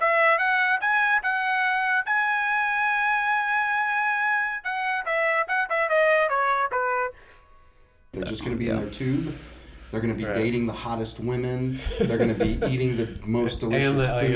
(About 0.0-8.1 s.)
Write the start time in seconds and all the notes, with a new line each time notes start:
0.00 E5
0.38 F#5
0.80 G#5
1.22 F#5
2.05 G#5
4.63 F#5
5.05 E5
5.48 F#5
5.69 E5
5.89 D#5
6.29 C#5
6.71 B4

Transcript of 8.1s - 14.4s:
They're just gonna be in their tube. They're gonna be Right. dating the hottest women. They're gonna be eating the most delicious and the foods.